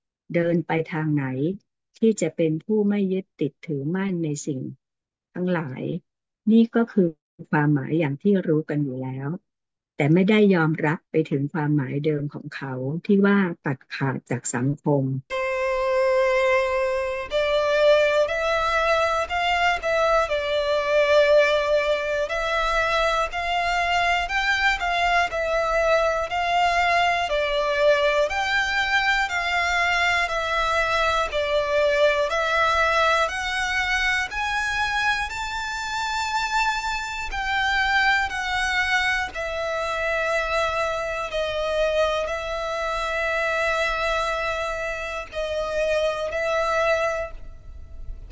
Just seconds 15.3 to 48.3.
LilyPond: \new Staff \with { instrumentName = "violin" } { \time 4/4 \tempo 4 = 60 c''2 d''4 e''4 | f''8 e''8 d''2 e''4 | f''4 g''8 f''8 e''4 f''4 | d''4 g''4 f''4 e''4 |
d''4 e''4 fis''4 gis''4 | a''2 g''4 fis''4 | e''2 dis''4 e''4~ | e''2 dis''4 e''4 | }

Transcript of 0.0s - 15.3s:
เดินไปทางไหนที่จะเป็นผู้ไม่ยึดติดถือมั่นในสิ่งทั้งหลายนี่ก็คือความหมายอย่างที่รู้กันอยู่แล้วแต่ไม่ได้ยอมรับไปถึงความหมายเดิมของเขาที่ว่าตัดขาดจากสังคม